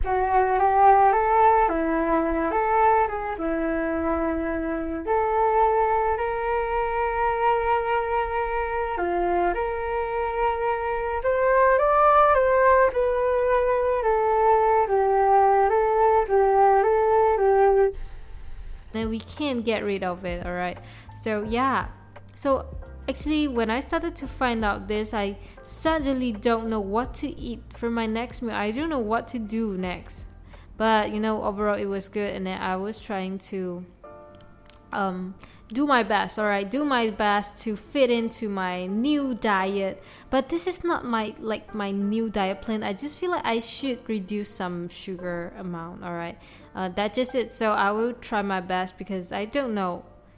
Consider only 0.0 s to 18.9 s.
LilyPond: \new Staff \with { instrumentName = "flute" } { \time 4/4 \tempo 4 = 107 fis'4 g'4 a'4 e'4~ | e'8 a'4 gis'8 e'2~ | e'4 a'2 ais'4~ | ais'1 |
f'4 ais'2. | c''4 d''4 c''4 b'4~ | b'4 a'4. g'4. | a'4 g'4 a'4 g'4 | }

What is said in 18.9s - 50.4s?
then we can't get rid of it. All right, so yeah, so Actually, when I started to find out this, I suddenly don't know what to eat for my next meal. I don't know what to do next. But you know, overall it was good and I was trying to um do my best, all right? Do my best to fit into my new diet. But this is not my like my new diet plan. I just feel like I should reduce some sugar amount, all right? Uh, that's just it. So I will try my best because I don't know